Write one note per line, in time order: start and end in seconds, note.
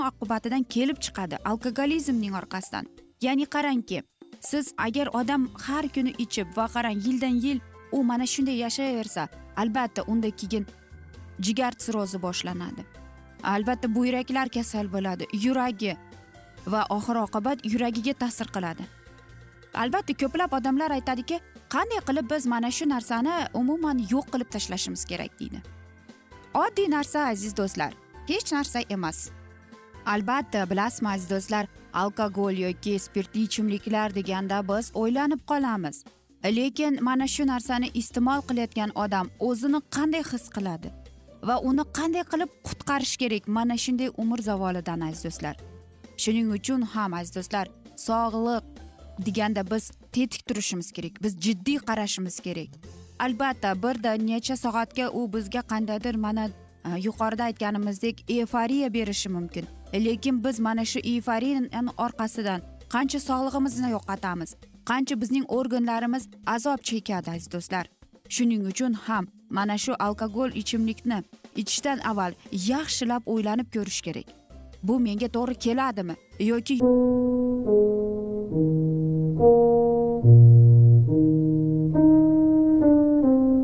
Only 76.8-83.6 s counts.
76.80 77.65 B3
77.65 78.51 G#3
78.51 79.36 D#3
79.39 80.22 A#3
80.22 81.07 A#2
81.07 81.93 D#3
81.94 82.80 D#4
82.81 83.22 D4
83.22 83.63 C4